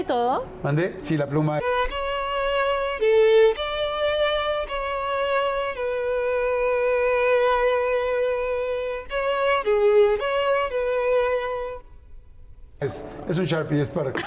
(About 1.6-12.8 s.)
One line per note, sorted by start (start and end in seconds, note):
1.60 1.88 B4
1.90 2.99 C#5
2.99 3.54 A4
3.56 4.66 D5
4.68 5.75 C#5
5.75 9.06 B4
9.10 9.64 C#5
9.64 10.19 G#4
10.19 10.70 C#5
10.70 11.80 B4